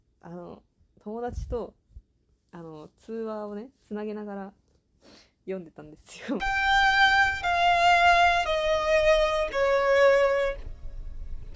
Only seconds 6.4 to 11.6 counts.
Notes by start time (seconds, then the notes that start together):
6.40 G5
7.43 F5
8.45 D#5
9.52 C#5